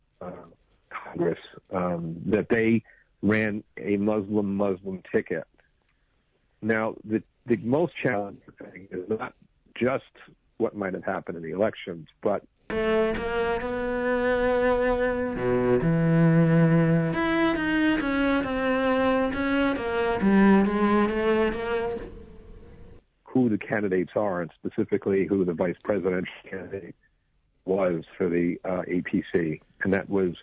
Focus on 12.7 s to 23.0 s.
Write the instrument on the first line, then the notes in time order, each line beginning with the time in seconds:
cello
12.70 A3
13.17 A#3
13.61 B3
15.36 B2
15.81 E3
17.13 E4
17.55 D#4
18.00 C#4
18.43 C4
19.33 C#4
19.76 A#3
20.21 G3
20.65 G#3
21.09 A3
21.52 A#3